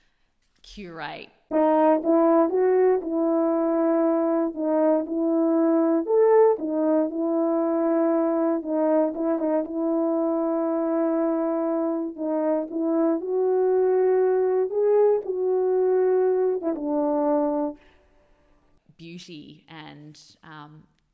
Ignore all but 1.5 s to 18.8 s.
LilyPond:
\new Staff \with { instrumentName = "horn" } { \time 4/4 \tempo 4 = 118 dis'4 e'4 fis'4 e'4~ | e'2 dis'4 e'4~ | e'4 a'4 dis'4 e'4~ | e'2 dis'4 e'8 dis'8 |
e'1~ | e'4 dis'4 e'4 fis'4~ | fis'2 gis'4 fis'4~ | fis'4.~ fis'16 e'16 d'2 | }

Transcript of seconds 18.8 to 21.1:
beauty and um,